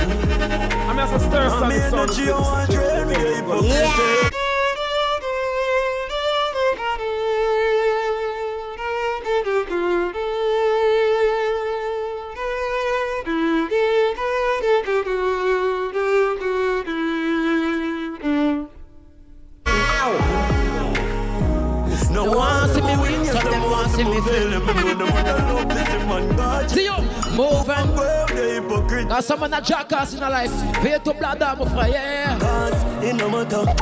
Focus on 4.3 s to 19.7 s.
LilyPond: \new Staff \with { instrumentName = "violin" } { \time 4/4 \tempo 4 = 134 cis''4 d''4 c''2 | d''4 c''8 ais'8 a'2~ | a'2 ais'4 a'8 g'8 | f'4 a'2.~ |
a'2 b'2 | e'4 a'4 b'4 a'8 g'8 | fis'2 g'4 fis'4 | e'2. d'4 | }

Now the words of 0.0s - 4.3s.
I'm as stir I'm energy on drain hypocrite